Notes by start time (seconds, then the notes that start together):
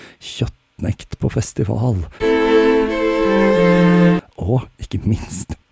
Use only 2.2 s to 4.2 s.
2.20 A3 C4 E4 A4
2.87 E4 A4 C5
3.24 G3
3.55 F3 D#4